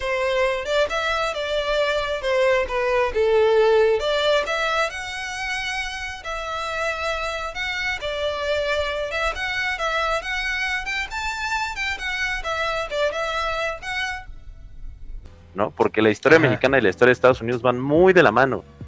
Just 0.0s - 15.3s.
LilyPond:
\new Staff \with { instrumentName = "violin" } { \time 4/4 \tempo 4 = 135 c''4. d''8 e''4 d''4~ | d''4 c''4 b'4 a'4~ | a'4 d''4 e''4 fis''4~ | fis''2 e''2~ |
e''4 fis''4 d''2~ | d''8 e''8 fis''4 e''4 fis''4~ | fis''8 g''8 a''4. g''8 fis''4 | e''4 d''8 e''4. fis''4 | }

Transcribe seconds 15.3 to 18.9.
¿no? Porque la historia Ajá. mexicana y la historia de Estados Unidos van muy de la mano,